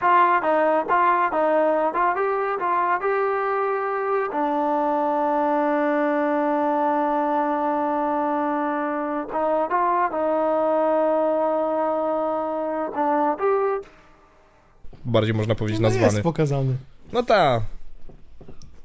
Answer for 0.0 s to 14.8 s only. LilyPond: \new Staff \with { instrumentName = "trombone" } { \time 4/4 \tempo 4 = 139 f'4 dis'4 f'4 dis'4~ | dis'8 f'8 g'4 f'4 g'4~ | g'2 d'2~ | d'1~ |
d'1~ | d'4. dis'4 f'4 dis'8~ | dis'1~ | dis'2 d'4 g'4 | }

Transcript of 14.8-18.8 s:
Bardziej można powiedzieć No nazwany. jest pokazany. No ta.